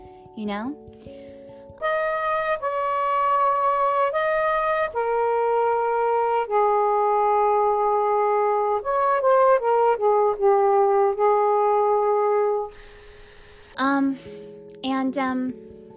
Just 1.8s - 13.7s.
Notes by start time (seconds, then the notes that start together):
1.80 D#5
2.60 C#5
4.12 D#5
4.93 A#4
6.47 G#4
8.82 C#5
9.20 C5
9.59 A#4
9.96 G#4
10.37 G4
11.15 G#4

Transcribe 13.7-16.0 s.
Um and um